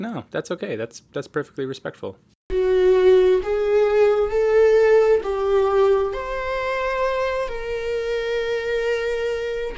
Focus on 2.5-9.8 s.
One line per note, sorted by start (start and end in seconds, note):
2.50 3.41 F#4
3.43 4.30 G#4
4.30 5.21 A4
5.23 6.13 G4
6.13 7.48 C5
7.48 9.75 A#4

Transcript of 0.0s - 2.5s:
no that's okay that's that's perfectly respectful